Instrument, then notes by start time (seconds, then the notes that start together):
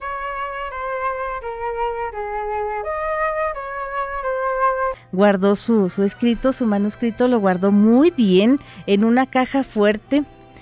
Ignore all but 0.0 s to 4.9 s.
flute
0.00 C#5
0.70 C5
1.41 A#4
2.12 G#4
2.83 D#5
3.54 C#5
4.22 C5